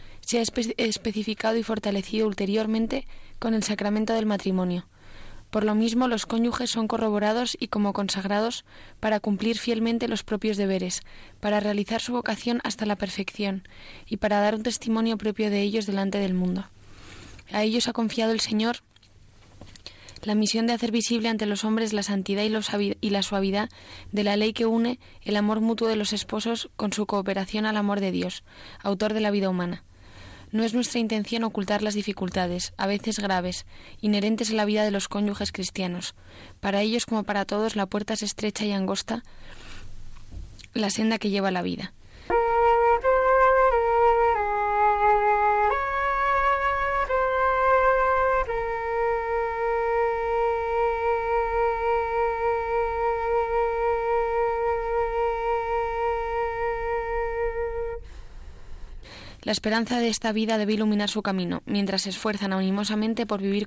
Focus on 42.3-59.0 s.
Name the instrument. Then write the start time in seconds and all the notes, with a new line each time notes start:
flute
42.30 A#4
43.03 C5
43.70 A#4
44.35 G#4
45.70 C#5
47.08 C5
48.47 A#4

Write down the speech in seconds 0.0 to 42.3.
se ha especificado y fortalecido ulteriormente con el sacramento del matrimonio. Por lo mismo, los cónyuges son corroborados y como consagrados para cumplir fielmente los propios deberes, para realizar su vocación hasta la perfección y para dar un testimonio propio de ellos delante del mundo. A ellos ha confiado el Señor la misión de hacer visible ante los hombres la santidad y la suavidad de la ley que une el amor mutuo de los esposos con su cooperación al amor de Dios, autor de la vida humana. No es nuestra intención ocultar las dificultades, a veces graves, inherentes a la vida de los cónyuges cristianos. Para ellos como para todos la puerta es estrecha y angosta, la senda que lleva la vida.